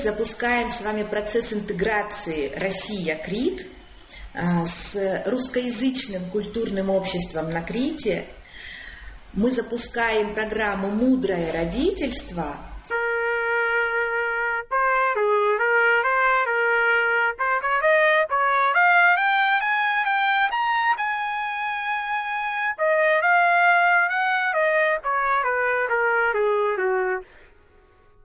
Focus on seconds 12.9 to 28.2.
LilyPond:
\new Staff \with { instrumentName = "trumpet" } { \time 4/4 \tempo 4 = 134 ais'1 | c''4 gis'4 ais'4 c''4 | ais'2 c''8 cis''8 dis''4 | cis''4 f''4 g''4 gis''4 |
g''4 ais''4 gis''2~ | gis''2 dis''4 f''4~ | f''4 fis''4 dis''4 cis''4 | b'4 ais'4 gis'4 fis'4 | }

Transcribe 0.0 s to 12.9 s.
запускаем с вами процесс интеграции Россия-Крит э, с русскоязычным культурным обществом на Крите. Мы запускаем программу «Мудрое родительство»,